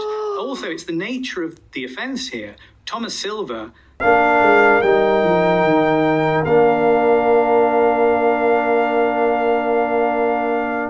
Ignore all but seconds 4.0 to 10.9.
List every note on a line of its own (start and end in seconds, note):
4.00 4.41 A#3
4.00 4.82 D4
4.00 10.90 A#4
4.00 4.81 F5
4.41 4.82 G#3
4.81 5.23 G3
4.81 6.45 D#4
4.81 6.44 G5
5.23 5.63 F3
5.63 6.44 D#3
6.45 10.90 A#3
6.45 10.90 D4
6.45 10.90 F5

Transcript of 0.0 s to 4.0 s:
Oh. also, it's the nature of the offence here. Thomas Silver